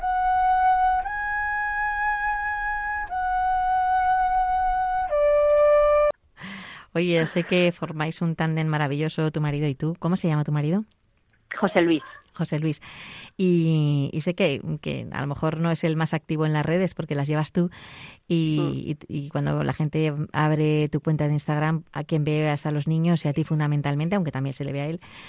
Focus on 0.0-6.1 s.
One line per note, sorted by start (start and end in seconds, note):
0.00 1.02 F#5
1.04 3.07 G#5
3.08 5.09 F#5
5.09 6.11 D5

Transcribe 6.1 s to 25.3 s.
Oye, sé que formáis un tándem maravilloso, tu marido y tú. ¿Cómo se llama tu marido? José Luis. José Luis. Y, sé que, que, a lo mejor no es el más activo en las redes porque las llevas tú y, mm. cuando la gente abre tu cuenta de Instagram, a quien ve a los niños y a ti fundamentalmente, aunque también se le ve a él.